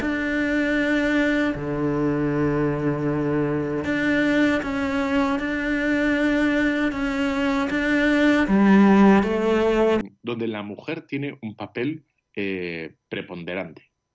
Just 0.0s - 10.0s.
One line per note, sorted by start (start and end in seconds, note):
0.00 1.54 D4
1.55 3.84 D3
3.84 4.61 D4
4.62 5.39 C#4
5.39 6.92 D4
6.92 7.69 C#4
7.70 8.47 D4
8.47 9.23 G3
9.23 10.00 A3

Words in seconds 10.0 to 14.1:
donde la mujer tiene un papel eh, preponderante